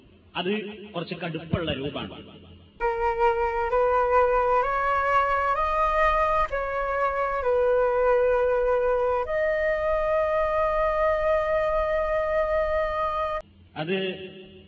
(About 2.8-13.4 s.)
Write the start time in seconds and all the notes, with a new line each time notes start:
2.80 A#4
3.70 B4
4.63 C#5
5.54 D#5
6.50 C#5
7.42 B4
9.25 D#5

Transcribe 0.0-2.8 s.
അത് കുറച്ച് കടുപ്പുള്ള രൂപമാണ്.